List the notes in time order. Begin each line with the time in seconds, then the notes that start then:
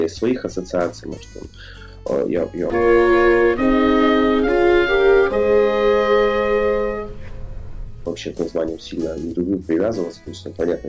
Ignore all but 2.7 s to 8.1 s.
2.70 A#3 F4 A#4 C#5
3.56 C4 D#4 G#4 D#5
4.42 C#4 F4 F5
4.87 G4 A#4
5.28 G#3 G#4 C5 D#5